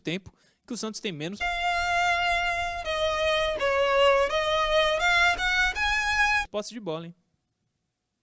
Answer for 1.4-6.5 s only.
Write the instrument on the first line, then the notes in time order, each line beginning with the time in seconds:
violin
1.40 F5
2.84 D#5
3.59 C#5
4.29 D#5
4.99 F5
5.38 F#5
5.75 G#5